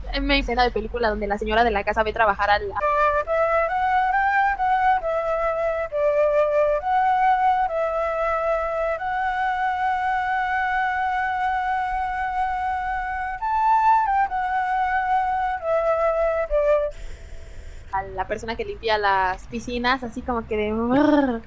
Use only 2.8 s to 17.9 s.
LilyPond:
\new Staff \with { instrumentName = "flute" } { \time 4/4 \tempo 4 = 136 d''4 e''4 fis''4 g''4 | fis''4 e''2 d''4~ | d''4 fis''2 e''4~ | e''2 fis''2~ |
fis''1~ | fis''1 | a''4. g''8 fis''2~ | fis''4 e''2 d''4 | }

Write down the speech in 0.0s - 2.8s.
Me escena de película donde la señora de la casa ve trabajar a